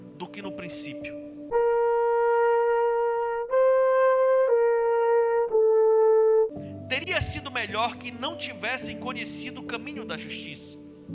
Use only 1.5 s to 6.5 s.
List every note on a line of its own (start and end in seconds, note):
1.51 3.49 A#4
3.49 4.48 C5
4.48 5.48 A#4
5.50 6.50 A4